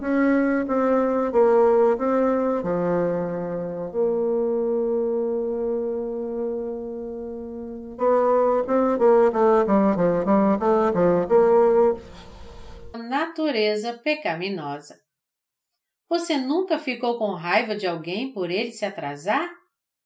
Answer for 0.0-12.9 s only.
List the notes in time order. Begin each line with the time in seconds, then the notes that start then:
0.00 C#4
0.67 C4
1.32 A#3
1.97 C4
2.63 F3
3.91 A#3
7.98 B3
8.67 C4
8.99 A#3
9.32 A3
9.66 G3
9.95 F3
10.25 G3
10.59 A3
10.94 F3
11.28 A#3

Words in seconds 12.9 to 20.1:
natureza pecaminosa. Você nunca ficou com raiva de alguém por ele se atrasar?